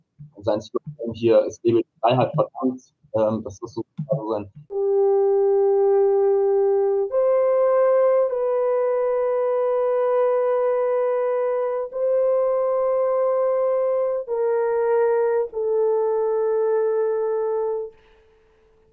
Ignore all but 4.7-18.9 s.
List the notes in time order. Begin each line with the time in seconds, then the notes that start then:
4.70 G4
7.10 C5
8.30 B4
11.92 C5
14.27 A#4
15.53 A4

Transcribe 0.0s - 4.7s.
Und sein Slogan hier ist lebe die Freiheit verdammt. Ähm, das ist so also sein